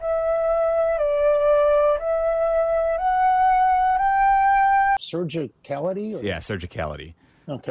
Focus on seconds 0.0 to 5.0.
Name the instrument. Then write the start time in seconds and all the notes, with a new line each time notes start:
flute
0.00 E5
0.98 D5
1.99 E5
2.97 F#5
3.98 G5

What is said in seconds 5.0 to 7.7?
Surgicality. Or? yeah, surgicality. Okay.